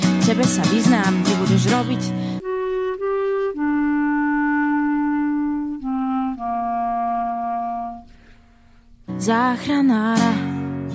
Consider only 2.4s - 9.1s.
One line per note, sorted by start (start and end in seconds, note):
2.40 2.97 F#4
2.97 3.54 G4
3.54 5.79 D4
5.79 6.35 C4
6.35 8.04 A#3